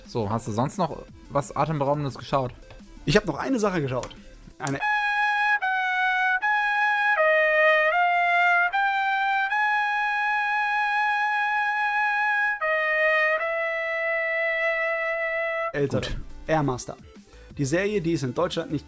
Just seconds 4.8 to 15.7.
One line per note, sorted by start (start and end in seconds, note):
4.80 5.58 G#5
5.61 6.39 F#5
6.41 7.16 G#5
7.16 7.91 D#5
7.91 8.69 F5
8.72 9.49 G5
9.49 12.60 G#5
12.60 13.38 D#5
13.39 15.72 E5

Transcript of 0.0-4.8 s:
So, hast du sonst noch was Atemberaubendes geschaut? Ich habe noch eine Sache geschaut. Eine